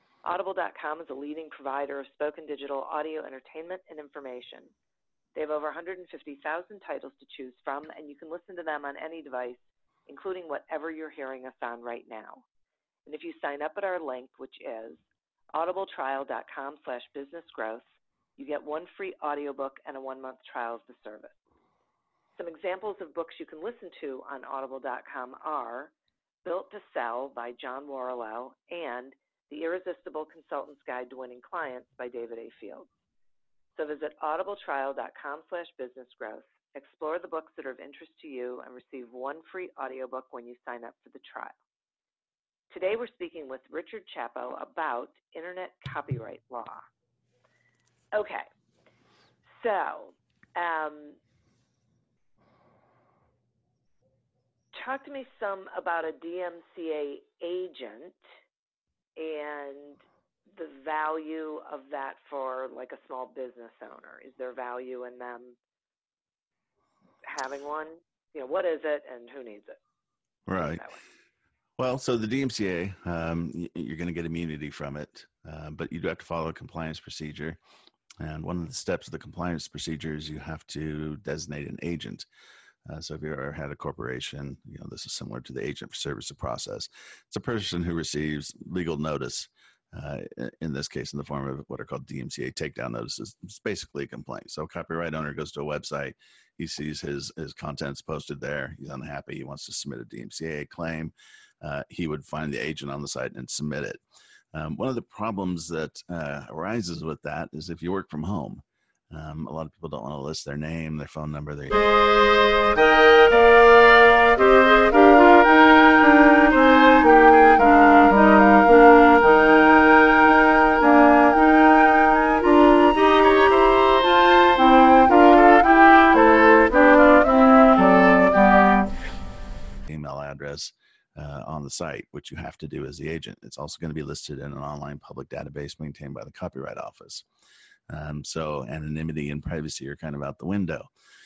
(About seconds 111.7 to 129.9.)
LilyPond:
<<
  \new Staff \with { instrumentName = "flute" } { \time 4/4 \tempo 4 = 112 dis''2 g''4 f''4~ | f''4 dis''4 f''4 g''4~ | g''4 gis''4 g''4 f''4 | dis''8 f''4. g''2~ |
g''4 gis''4 g''4. gis''8 | ais''2. a''4 | g''4 f''4 g''4 c''4 | d''4 e''4 d''2 | }
  \new Staff \with { instrumentName = "oboe" } { \time 4/4 c''2 dis''4 d''4~ | d''4 c''4 ais'2~ | ais'4 c''4 g'8 gis'8 ais'4~ | ais'1~ |
ais'1~ | ais'4 dis''8 cis''8 c''2~ | c''4 ais'8 a'8 g'4 a'4 | g'8 f'8 e'4 a'4 g'4 | }
  \new Staff \with { instrumentName = "clarinet" } { \time 4/4 gis'2 ais'2~ | ais'4 g'8 gis'8 g'8 f'8 dis'4~ | dis'2. d'4 | dis'4 d'4 dis'2~ |
dis'4 ais4 dis'2 | f'4 g'2 f'4 | e'4 f'4 e'2 | d'4 c'2 b4 | }
  \new Staff \with { instrumentName = "bassoon" } { \time 4/4 gis2 dis4 ais4~ | ais4 c'4 d'4 dis'4 | d'4 c'4 ais4 gis4 | g4 ais4 dis2 |
dis'4 d'4 dis'2 | d'4 dis'4 e'4 f'4 | c'4 d'4 e'4 a4 | b4 c'4 fis4 g4 | }
>>